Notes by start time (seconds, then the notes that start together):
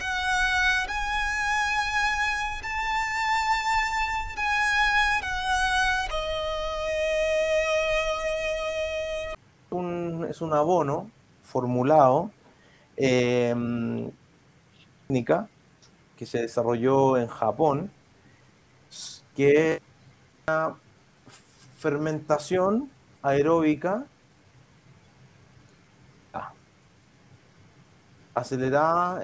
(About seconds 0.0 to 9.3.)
0.00 F#5
0.87 G#5
2.62 A5
4.36 G#5
5.21 F#5
6.10 D#5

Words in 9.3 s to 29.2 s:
un- es un abono formulado, eh, técnica que se desarrolló en Japón, que es una fermentación aeróbica acelerada